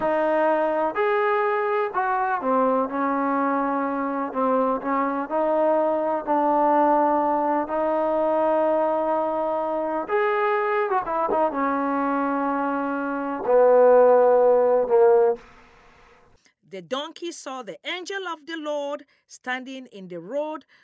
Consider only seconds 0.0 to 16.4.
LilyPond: \new Staff \with { instrumentName = "trombone" } { \time 4/4 \tempo 4 = 125 dis'2 gis'2 | fis'4 c'4 cis'2~ | cis'4 c'4 cis'4 dis'4~ | dis'4 d'2. |
dis'1~ | dis'4 gis'4.~ gis'16 fis'16 e'8 dis'8 | cis'1 | b2. ais4 | }